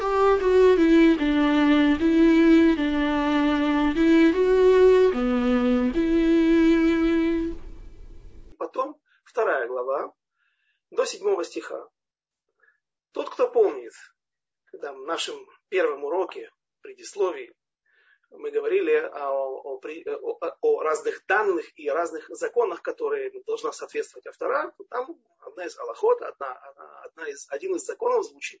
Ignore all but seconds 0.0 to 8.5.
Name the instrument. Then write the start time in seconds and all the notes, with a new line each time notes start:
viola
0.00 G4
0.40 F#4
0.77 E4
1.19 D4
2.00 E4
2.76 D4
3.95 E4
4.33 F#4
5.12 B3
5.94 E4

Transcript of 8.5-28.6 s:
потом вторая глава, до седьмого стиха. Тот, кто помнит, когда в нашем первом уроке, предисловии, мы говорили о, о, о, о разных данных и разных законах, которые должна соответствовать автора, то там одна из аллахот, одна, одна из, один из законов звучит